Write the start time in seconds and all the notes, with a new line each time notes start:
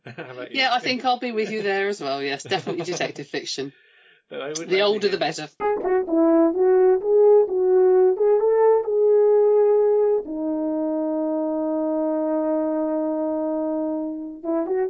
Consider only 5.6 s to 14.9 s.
5.60 G#4
5.83 F#4
6.07 E4
6.54 F#4
7.00 G#4
7.48 F#4
8.16 G#4
8.40 A4
8.83 G#4
10.25 D#4
14.43 E4
14.66 F#4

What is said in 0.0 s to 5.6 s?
How about you? Yeah, I think I'll be with you there as well. Yes, definitely detective fiction. The older the better.